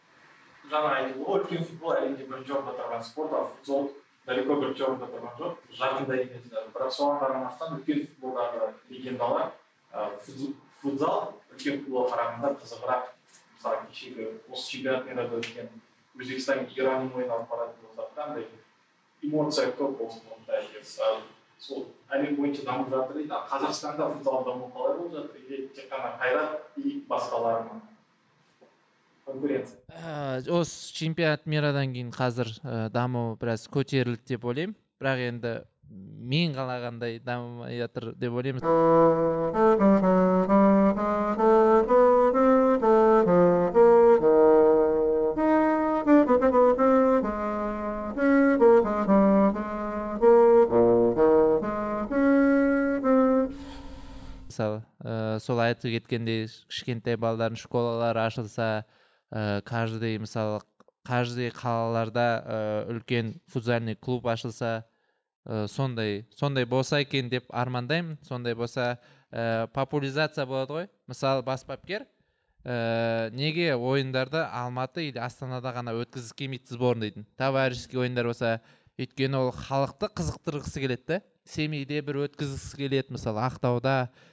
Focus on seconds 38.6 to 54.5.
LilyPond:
\new Staff \with { instrumentName = "bassoon" } { \time 4/4 \tempo 4 = 129 e2 a8 g8 fis4 | g4 gis4 a4 b4 | c'4 a4 f4 ais4 | dis2~ dis8 dis'4. |
d'8 b16 c'16 b8 c'4 gis4.~ | gis8 cis'4 ais8 gis8 g4 gis8~ | gis4 ais4 ais,4 dis4 | gis4 cis'2 c'4 | }